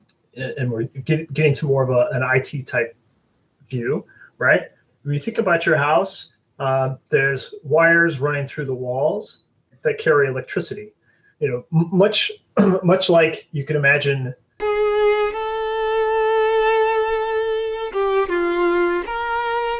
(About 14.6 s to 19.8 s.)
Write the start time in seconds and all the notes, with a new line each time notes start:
14.60 G#4
15.33 A4
17.93 G4
18.29 F4
19.06 A#4